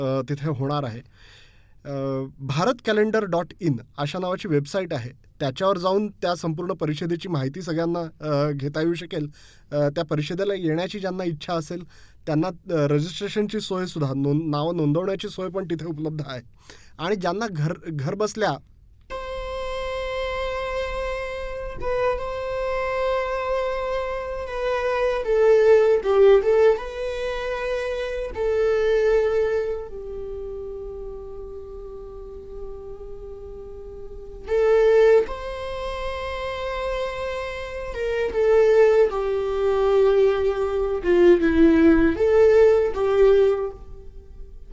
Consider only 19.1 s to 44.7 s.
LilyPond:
\new Staff \with { instrumentName = "viola" } { \time 4/4 \tempo 4 = 78 c''2.~ c''8 b'8 | c''2. b'4 | a'4 g'8 a'8 b'2 | a'2 g'2~ |
g'1 | a'4 c''2.~ | c''8 ais'8 a'4 g'2~ | g'8 f'8 e'4 a'4 g'4 | }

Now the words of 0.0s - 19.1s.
तिथे होणार आहे. भारत कॅलेंडर डॉट इन अशा नावाची वेबसाईट आहे. त्याच्यावर जाऊन त्या संपूर्ण परिषदेची माहिती सगळ्यांना घेता येऊ शकेल. त्या परिषदेला येण्याची ज्यांना इच्छा असेल त्यांना रजिस्ट्रेशनची सोयसुद्धा नोंद नावं नोंदवण्याची सोय पण तिथे उपलब्ध आहे. आणि ज्यांना घर घर बसल्या